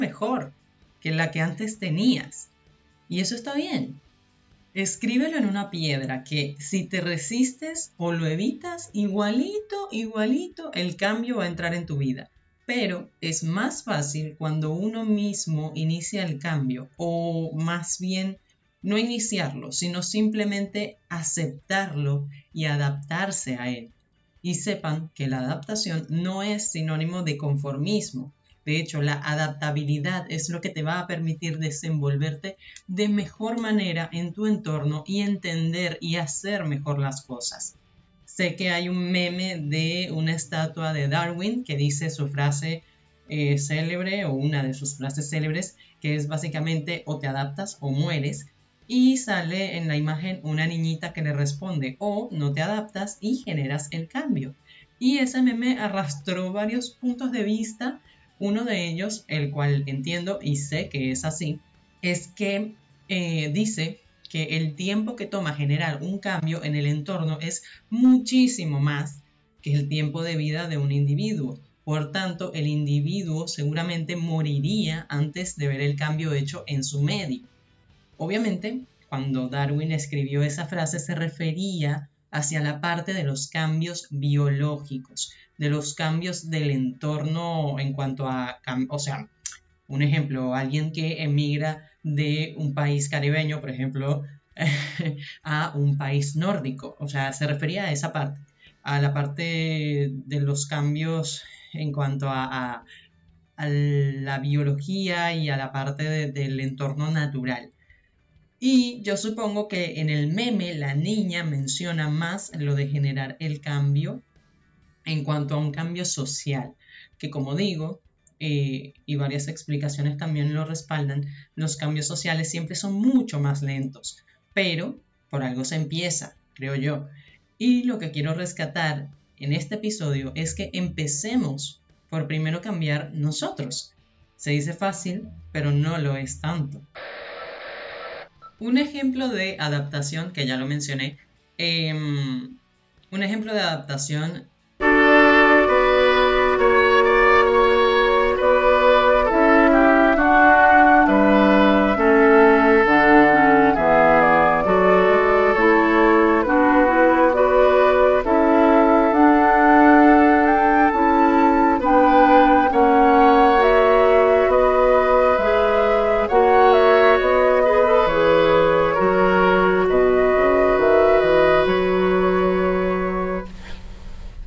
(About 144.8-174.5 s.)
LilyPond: <<
  \new Staff \with { instrumentName = "flute" } { \time 4/4 \tempo 4 = 67 d''2 cis''2 | d''4 e''4 fis''4 e''4~ | e''4 fis''4 e''8 d''4. | cis''4 b'4 d''4 e''4 |
fis''4. g''8 a''4 g''4 | fis''4 e''4 dis''4 e''4 | fis''8 e''8 dis''4 cis''2 | dis''4 e''8 dis''8 cis''2 | }
  \new Staff \with { instrumentName = "oboe" } { \time 4/4 a'4 b'4 cis''8 d''8 cis''4 | b'4 a'8 g'8 fis'4 b'4 | a'2 gis'4 a'4~ | a'4 fis'4 b'4 a'4~ |
a'2. b'4 | cis''2 b'2 | cis''4. b'4. ais'4 | b'1 | }
  \new Staff \with { instrumentName = "clarinet" } { \time 4/4 fis'1~ | fis'4 e'4 d'2 | cis'4 d'8 cis'8 b4 fis'4 | e'4 d'8 e'8 fis'4 e'4 |
d'2 e'4 d'4 | cis'4 fis'2 gis'4 | fis'4. gis'16 a'16 gis'4 fis'4~ | fis'1 | }
  \new Staff \with { instrumentName = "bassoon" } { \time 4/4 d'4 b4 ais2 | b4 cis'4 d'4 g4 | a4 d4 e4 fis8 gis8 | a4 b2 cis'4 |
d'2 cis'4 b4 | ais2 b4 gis4 | ais4 b4 e4 fis4 | b,8 cis8 dis8 e8 fis2 | }
>>